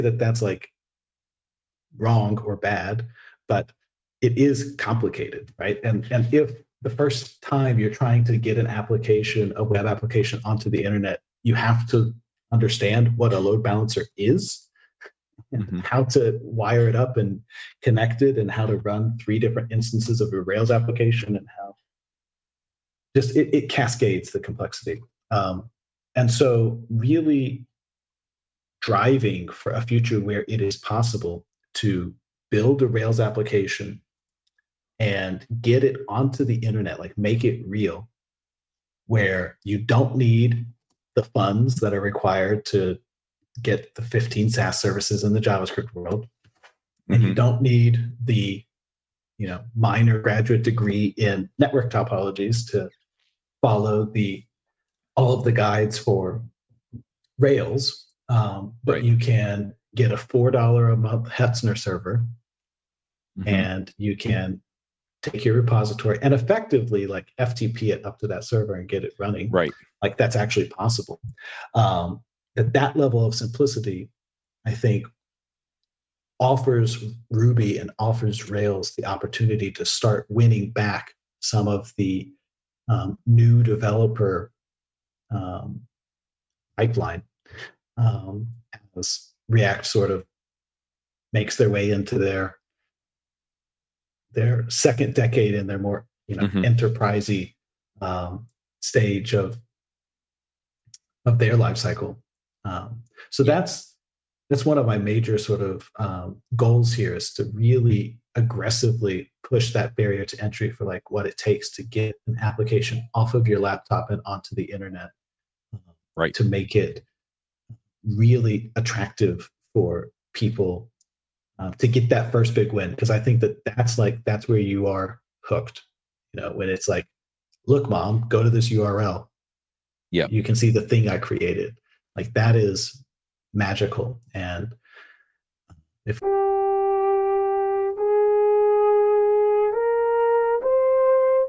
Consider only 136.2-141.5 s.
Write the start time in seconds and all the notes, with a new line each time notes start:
136.22 G4
137.96 G#4
139.73 A#4
140.62 C5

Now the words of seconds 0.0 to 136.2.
that that's like wrong or bad but it is complicated right and and if the first time you're trying to get an application a web application onto the internet you have to understand what a load balancer is mm-hmm. how to wire it up and connect it and how to run three different instances of your rails application and how just it, it cascades the complexity um, and so really driving for a future where it is possible to build a Rails application and get it onto the internet, like make it real, where you don't need the funds that are required to get the 15 SaaS services in the JavaScript world. And mm-hmm. you don't need the you know minor graduate degree in network topologies to follow the all of the guides for Rails, um, but right. you can get a four dollar a month Hetzner server, mm-hmm. and you can take your repository and effectively like FTP it up to that server and get it running. Right, like that's actually possible. Um, at that level of simplicity, I think offers Ruby and offers Rails the opportunity to start winning back some of the um, new developer um, pipeline um, as React sort of makes their way into their their second decade in their more you know mm-hmm. enterprisey um, stage of of their life cycle. Um, so yeah. that's that's one of my major sort of um, goals here is to really aggressively push that barrier to entry for like what it takes to get an application off of your laptop and onto the internet right to make it really attractive for people uh, to get that first big win because i think that that's like that's where you are hooked you know when it's like look mom go to this url yeah. You can see the thing i created. Like that is magical and if